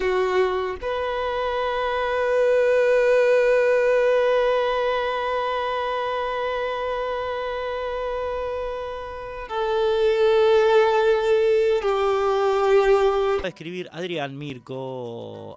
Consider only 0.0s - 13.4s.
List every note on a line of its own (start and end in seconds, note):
0.00 0.76 F#4
0.81 9.48 B4
9.48 11.81 A4
11.81 13.39 G4